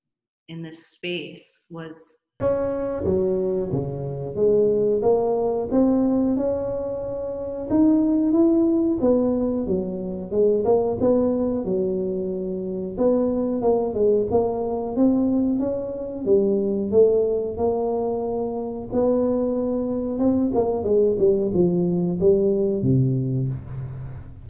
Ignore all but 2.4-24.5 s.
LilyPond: \new Staff \with { instrumentName = "tuba" } { \time 4/4 \tempo 4 = 91 cis'4 fis4 cis4 gis4 | ais4 c'4 cis'2 | dis'4 e'4 b4 fis4 | gis8 ais8 b4 fis2 |
b4 ais8 gis8 ais4 c'4 | cis'4 g4 a4 ais4~ | ais4 b2 c'8 ais8 | gis8 g8 f4 g4 c4 | }